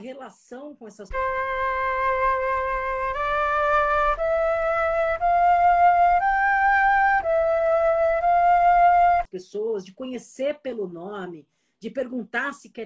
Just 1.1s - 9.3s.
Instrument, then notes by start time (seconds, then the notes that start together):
flute
1.12 C5
3.13 D5
4.17 E5
5.19 F5
6.20 G5
7.22 E5
8.20 F5